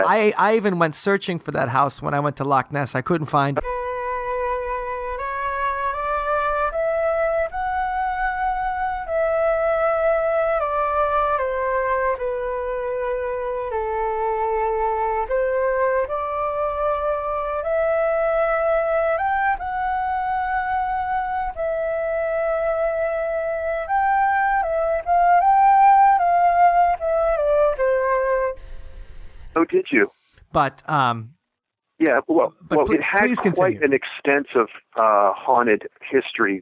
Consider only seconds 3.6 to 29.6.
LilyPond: \new Staff \with { instrumentName = "flute" } { \time 4/4 \tempo 4 = 77 b'2 cis''4 d''4 | e''4 fis''2 e''4~ | e''4 d''4 c''4 b'4~ | b'4 a'2 c''4 |
d''2 e''2 | g''8 fis''2~ fis''8 e''4~ | e''2 g''4 e''8 f''8 | g''4 f''4 e''8 d''8 c''4 | }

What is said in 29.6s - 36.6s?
Oh, did you? But um, yeah. Well, well, it had quite continue. an extensive uh, haunted history.